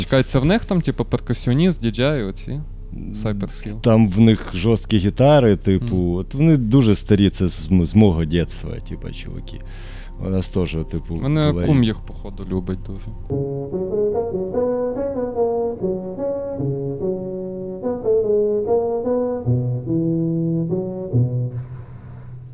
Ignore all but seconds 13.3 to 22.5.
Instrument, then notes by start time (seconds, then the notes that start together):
tuba
13.30 C#3
13.71 F#3
13.90 G#3
14.14 A#3
14.31 F#3
14.53 B3
14.95 C#4
15.14 B3
15.35 A#3
15.81 F#3
16.17 C#4
16.58 C#3
17.00 F#3
17.82 B3
18.04 A3
18.22 G#3
18.66 A#3
19.03 B3
19.45 B2
19.86 E3
20.69 F#3
21.12 B2